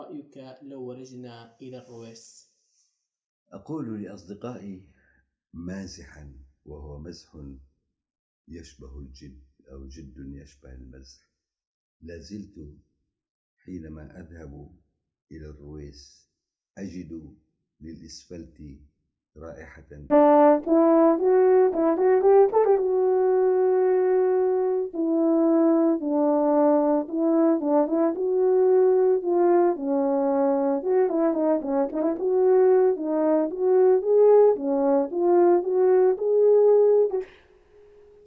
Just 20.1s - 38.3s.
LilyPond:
\new Staff \with { instrumentName = "horn" } { \time 4/4 \tempo 4 = 112 d'4 e'4 fis'4 e'8 fis'8 | g'8 a'16 g'16 fis'2.~ | fis'4 e'2 d'4~ | d'4 e'4 d'8 e'8 fis'4~ |
fis'4 f'4 cis'2 | fis'8 e'8 dis'8 cis'8 dis'16 e'16 fis'4. | dis'4 fis'4 gis'4 cis'4 | f'4 fis'4 gis'4.~ gis'16 fis'16 | }